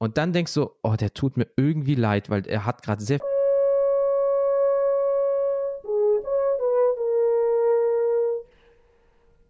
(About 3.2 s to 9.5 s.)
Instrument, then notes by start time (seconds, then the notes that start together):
horn
3.20 C#5
5.84 G#4
6.23 C#5
6.59 B4
6.96 A#4